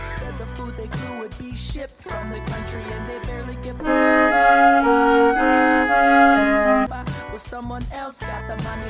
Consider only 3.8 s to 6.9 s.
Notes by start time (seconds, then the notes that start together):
3.80 C4 D#4 G#4 D#5
4.30 C#4 F5
4.82 A#3 A#4 F#5
5.35 C4 D#4 G#4
5.86 C#4 F5
6.35 G#3 D#5
6.61 C4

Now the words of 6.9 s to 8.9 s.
by. Well, someone else got the money.